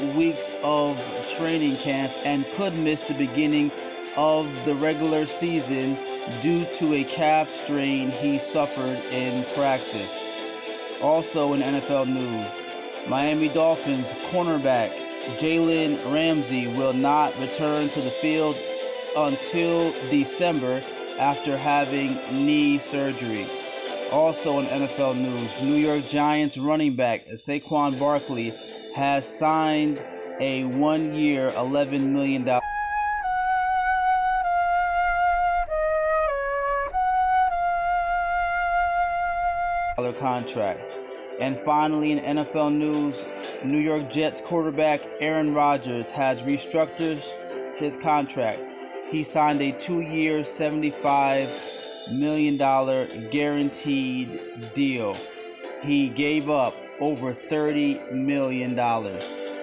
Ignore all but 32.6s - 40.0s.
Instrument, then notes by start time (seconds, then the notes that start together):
flute
32.60 G#5
33.22 F#5
34.43 F5
35.67 D#5
36.27 C#5
36.91 F#5
37.50 F5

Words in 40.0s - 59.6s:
contract. And finally, in NFL news, New York Jets quarterback Aaron Rodgers has restructured his contract. He signed a two year, 75 million dollar guaranteed deal. He gave up over 30 million dollars.